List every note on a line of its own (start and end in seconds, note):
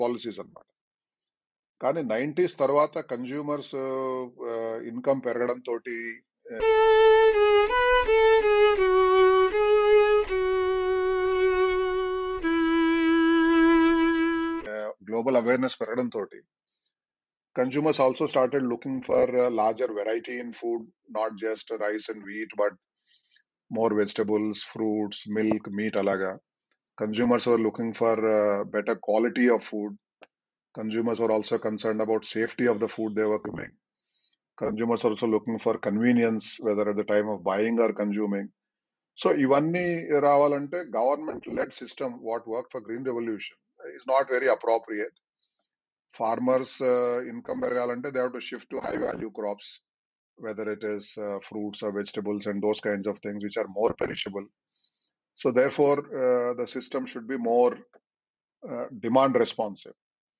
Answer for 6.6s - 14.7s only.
6.60 7.33 A4
7.33 7.68 G#4
7.68 8.05 B4
8.06 8.42 A4
8.42 8.78 G#4
8.78 9.51 F#4
9.51 10.25 G#4
10.28 12.41 F#4
12.41 14.61 E4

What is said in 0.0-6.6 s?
policies అన్నమాట. కానీ నైంటీస్ తర్వాత కన్జ్యూమర్స్ ఇన్కమ్ పెరగడం తోటి